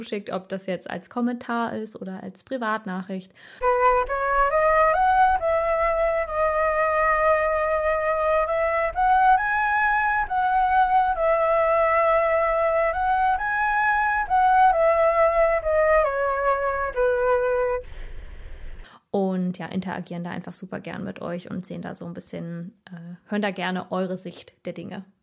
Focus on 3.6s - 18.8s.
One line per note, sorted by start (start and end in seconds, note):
3.61 4.05 B4
4.08 4.50 C#5
4.50 4.93 D#5
4.93 5.38 F#5
5.39 6.26 E5
6.26 8.47 D#5
8.47 8.91 E5
8.94 9.37 F#5
9.37 10.25 G#5
10.28 11.15 F#5
11.15 12.92 E5
12.92 13.37 F#5
13.37 14.26 G#5
14.28 14.72 F#5
14.72 15.61 E5
15.62 16.03 D#5
16.03 16.92 C#5
16.94 17.83 B4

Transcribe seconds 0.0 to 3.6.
zuschickt, ob das jetzt als Kommentar ist oder als Privatnachricht.